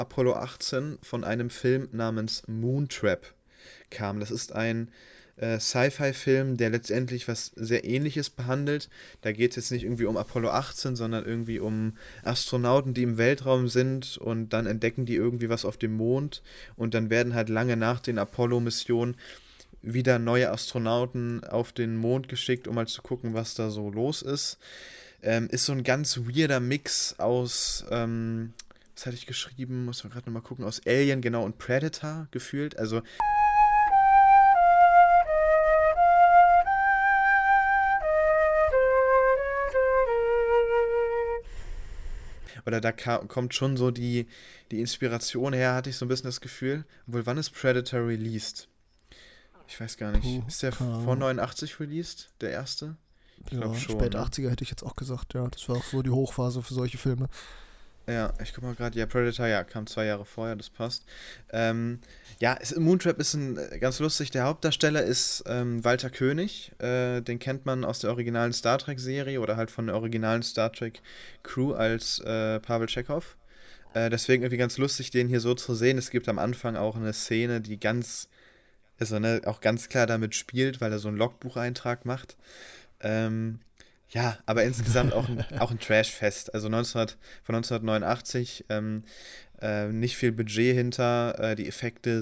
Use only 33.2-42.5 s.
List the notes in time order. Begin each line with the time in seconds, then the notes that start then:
33.20 G#5
33.90 G5
34.54 F5
35.25 D#5
35.94 F5
36.64 G5
38.01 D#5
38.71 C5
39.36 C#5
39.73 C5
40.06 A#4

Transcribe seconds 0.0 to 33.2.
Apollo 18 von einem Film namens Moontrap kam. Das ist ein äh, Sci-Fi-Film, der letztendlich was sehr ähnliches behandelt. Da geht es jetzt nicht irgendwie um Apollo 18, sondern irgendwie um Astronauten, die im Weltraum sind und dann entdecken die irgendwie was auf dem Mond und dann werden halt lange nach den Apollo-Missionen wieder neue Astronauten auf den Mond geschickt, um mal zu gucken, was da so los ist. Ähm, ist so ein ganz weirder Mix aus ähm, was hatte ich geschrieben, muss man gerade nochmal gucken, aus Alien, genau, und Predator gefühlt. Also,